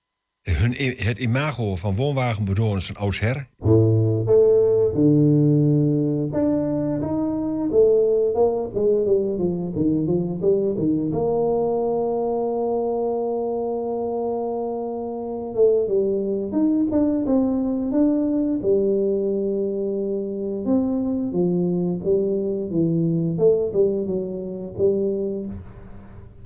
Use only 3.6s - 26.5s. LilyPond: \new Staff \with { instrumentName = "tuba" } { \time 4/4 \tempo 4 = 88 a,4 a4 d2 | d'4 dis'4 a4 ais8 gis8 | g8 f8 dis8 f8 g8 dis8 ais4~ | ais1~ |
ais4. a8 g4 dis'8 d'8 | c'4 d'4 g2~ | g4 c'4 f4 g4 | e4 a8 g8 fis4 g4 | }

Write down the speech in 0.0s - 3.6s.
hun, het imago van woonwagenbewoners van oudsher...